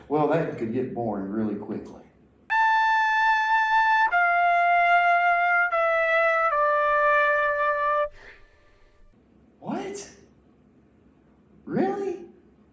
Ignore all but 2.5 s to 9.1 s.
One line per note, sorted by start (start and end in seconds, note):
2.50 4.10 A5
4.11 5.71 F5
5.71 6.50 E5
6.50 8.10 D5